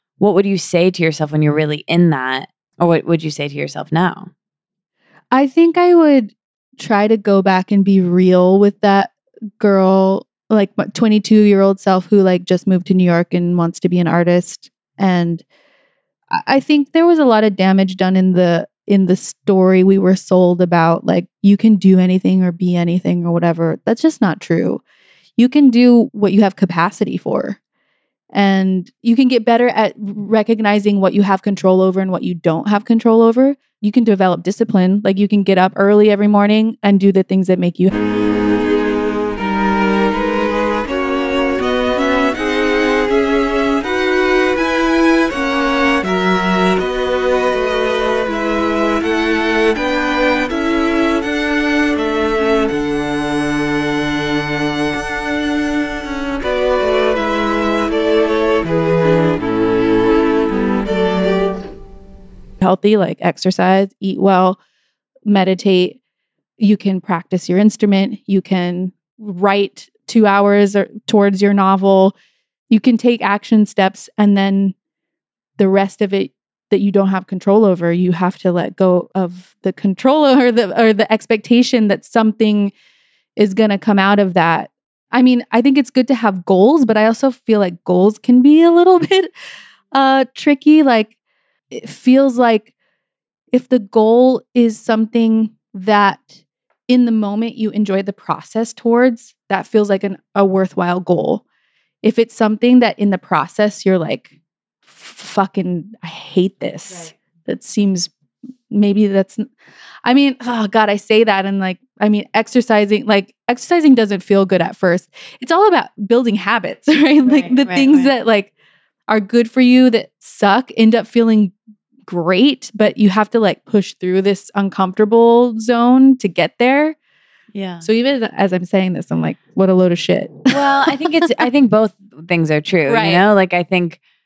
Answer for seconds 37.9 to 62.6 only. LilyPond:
<<
  \new Staff \with { instrumentName = "violin" } { \time 4/4 \tempo 4 = 81 gis'2 ais'4 b'4 | cis''4 dis''8 e''8 fis''4 e''4 | fis''4 gis''4 fis''4 e''4 | dis''2 e''4 fis''4 |
g''4 e''4 fis''4 e''4 | fis''1~ | fis''4 d''4 e''4 d''8 cis''8 | b'4 a'2 d''4 | }
  \new Staff \with { instrumentName = "violin" } { \time 4/4 dis'2 ais'4. gis'8 | fis'2 gis'2 | b'2 cis''4 ais'4 | b'2. a'4 |
b'4 a'2.~ | a'1~ | a'4 b'2 a'4 | gis'4 e'2 a'8 g'8 | }
  \new Staff \with { instrumentName = "viola" } { \time 4/4 b2 dis'2 | cis'4 b8 cis'8 dis'4 cis'4 | fis'4 e'4 cis'4 fis'4~ | fis'2 e'2 |
d'4 e'4 d'4. cis'8 | d'1~ | d'4 fis'4 e'2~ | e'8 d'8 cis'4. b8 a4 | }
  \new Staff \with { instrumentName = "cello" } { \time 4/4 gis,4 gis4 g4 gis4 | ais4 b4 c'4 cis'4 | dis'4 e'4 ais4 fis4 | b4 a4 gis4 a4 |
b4 cis'4 d'4 a4 | d2. d'4~ | d'8 cis'8 b8 a8 gis4 a4 | e4 a,4 a8 g8 fis4 | }
>>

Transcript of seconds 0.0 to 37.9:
what would you say to yourself when you're really in that or what would you say to yourself now? I think I would try to go back and be real with that girl like 22 year old self who like just moved to New York and wants to be an artist. And I think there was a lot of damage done in the in the story we were sold about like you can do anything or be anything or whatever. That's just not true. You can do what you have capacity for. And you can get better at recognizing what you have control over and what you don't have control over. You can develop discipline. Like you can get up early every morning and do the things that make you